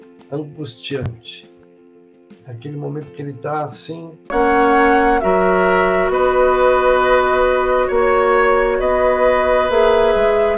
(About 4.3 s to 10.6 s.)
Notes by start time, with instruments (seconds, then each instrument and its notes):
4.30 bassoon A#3, clarinet C#4, oboe C#5, flute F#5
5.20 bassoon F#3, clarinet F#4, oboe A#4, flute E5
6.09 bassoon B3, oboe B4, flute D#5
7.87 bassoon A#3, oboe C#5, flute C#5
8.79 bassoon B3, oboe B4, flute D#5
9.69 bassoon A#3, clarinet G#4, flute E5
10.15 bassoon G#3